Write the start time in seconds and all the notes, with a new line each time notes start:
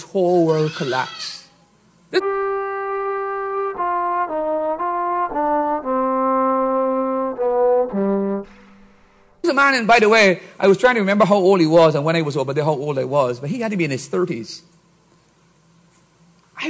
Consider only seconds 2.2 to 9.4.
2.20 G4
3.77 F4
4.28 D#4
4.78 F4
5.32 D4
5.82 C4
7.36 B3
7.92 G3